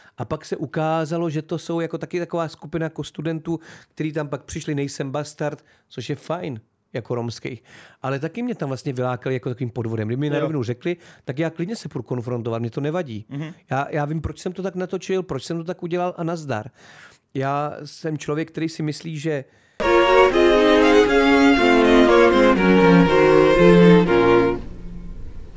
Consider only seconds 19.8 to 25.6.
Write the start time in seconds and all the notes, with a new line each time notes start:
19.80 A#3 F4 A#4 C#5
20.06 F#4
20.29 C4 F4 G#4 D#5
20.55 D#4
20.82 F5
20.93 F#5
21.05 C#4 F5
21.56 A3 C4 F4
21.84 D#5
22.05 A#3 C#5
22.30 G#3 C4 C5
22.55 F#3 C#4 A#4
22.81 F3
23.05 D#3 F#4 C5
23.54 F3 F4 A4
23.81 D#4
24.05 A#2 C#4 F4 A#4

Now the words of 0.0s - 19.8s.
a pak se ukázalo, že to jsou jako taky taková skupina jako studentů, kteří tam pak přišli, nejsem bastard, což je fajn jako romských. Ale taky mě tam vlastně vylákali jako takovým podvodem. Kdyby mi na rovinu řekli, tak já klidně se půjdu konfrontovat, mě to nevadí. Mm-hmm. Já, já vím, proč jsem to tak natočil, proč jsem to tak udělal a nazdar. Já jsem člověk, který si myslí, že